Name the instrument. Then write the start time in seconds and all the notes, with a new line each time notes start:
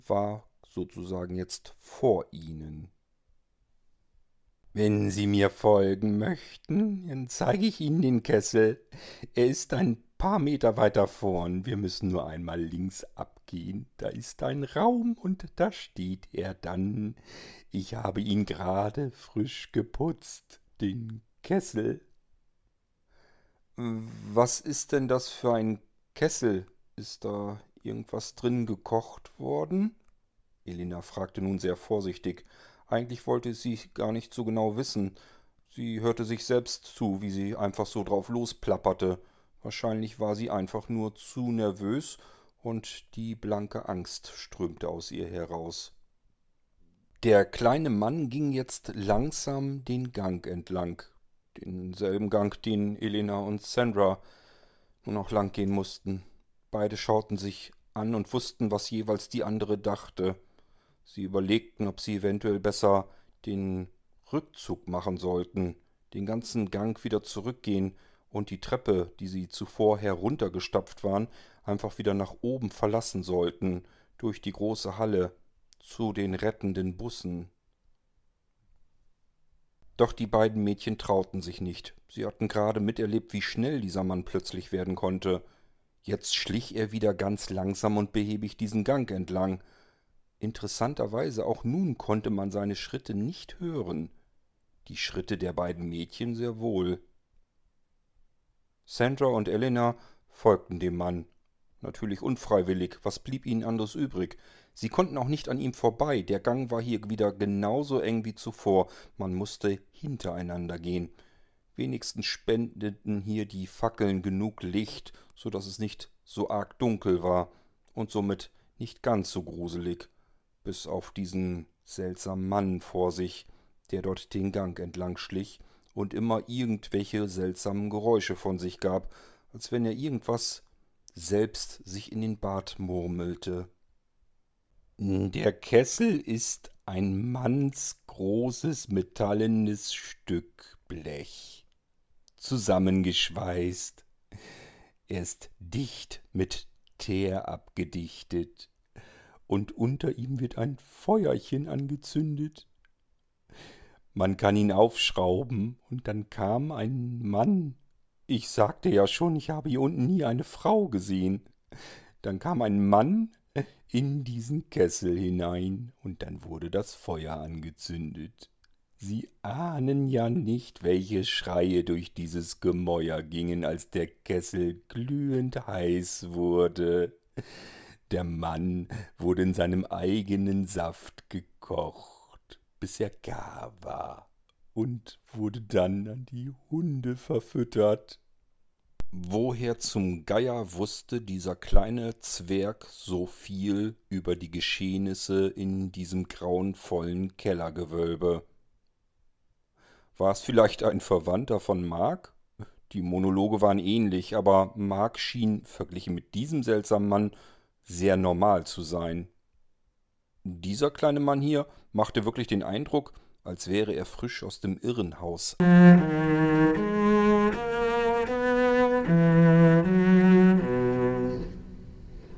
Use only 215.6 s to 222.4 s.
cello
215.60 F3
215.98 D#3
216.76 G#3
217.53 A#3
218.27 B3
219.07 E3
219.83 F#3
220.60 B2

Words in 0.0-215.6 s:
war sozusagen jetzt vor Ihnen. Wenn Sie mir folgen möchten, dann zeige ich Ihnen den Kessel. Er ist ein paar Meter weiter vorn. Wir müssen nur einmal links abgehen. Da ist ein Raum und da steht er dann. Ich habe ihn gerade frisch geputzt, den Kessel. Was ist denn das für ein Kessel? Ist da irgendwas drin gekocht worden? Elena fragte nun sehr vorsichtig. Eigentlich wollte sie gar nicht so genau wissen. Sie hörte sich selbst zu, wie sie einfach so drauf losplapperte. Wahrscheinlich war sie einfach nur zu nervös und die blanke Angst strömte aus ihr heraus. Der kleine Mann ging jetzt langsam den Gang entlang, denselben Gang, den Elena und Sandra nun auch lang gehen mussten. Beide schauten sich an und wussten, was jeweils die andere dachte. Sie überlegten, ob sie eventuell besser den Rückzug machen sollten, den ganzen Gang wieder zurückgehen und die Treppe, die sie zuvor heruntergestapft waren, einfach wieder nach oben verlassen sollten, durch die große Halle, zu den rettenden Bussen. Doch die beiden Mädchen trauten sich nicht. Sie hatten gerade miterlebt, wie schnell dieser Mann plötzlich werden konnte. Jetzt schlich er wieder ganz langsam und behäbig diesen Gang entlang. Interessanterweise auch nun konnte man seine Schritte nicht hören. Die Schritte der beiden Mädchen sehr wohl. Sandra und Elena folgten dem Mann. Natürlich unfreiwillig. Was blieb ihnen anderes übrig? Sie konnten auch nicht an ihm vorbei. Der Gang war hier wieder genauso eng wie zuvor. Man musste hintereinander gehen. Wenigstens spendeten hier die Fackeln genug Licht, so dass es nicht so arg dunkel war und somit nicht ganz so gruselig, bis auf diesen seltsamen Mann vor sich, der dort den Gang entlang schlich und immer irgendwelche seltsamen Geräusche von sich gab, als wenn er irgendwas selbst sich in den Bart murmelte. Der Kessel ist ein mannsgroßes metallenes Stück Blech, zusammengeschweißt. Er ist dicht mit Teer abgedichtet, und unter ihm wird ein Feuerchen angezündet. Man kann ihn aufschrauben, und dann kam ein Mann ich sagte ja schon, ich habe hier unten nie eine Frau gesehen. Dann kam ein Mann in diesen Kessel hinein, und dann wurde das Feuer angezündet. Sie ahnen ja nicht, welche Schreie durch dieses Gemäuer gingen, als der Kessel glühend heiß wurde. Der Mann wurde in seinem eigenen Saft gekocht, bis er gar war und wurde dann an die Hunde verfüttert. Woher zum Geier wusste dieser kleine Zwerg so viel über die Geschehnisse in diesem grauenvollen Kellergewölbe? War es vielleicht ein Verwandter von Mark? Die Monologe waren ähnlich, aber Mark schien, verglichen mit diesem seltsamen Mann, sehr normal zu sein. Dieser kleine Mann hier machte wirklich den Eindruck, als wäre er frisch aus dem Irrenhaus